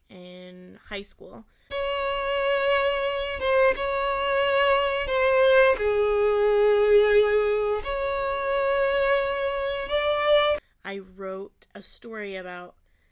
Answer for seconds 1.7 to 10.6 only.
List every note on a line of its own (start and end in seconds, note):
1.70 3.40 C#5
3.40 3.74 C5
3.75 5.07 C#5
5.07 5.75 C5
5.77 7.82 G#4
7.84 9.88 C#5
9.88 10.57 D5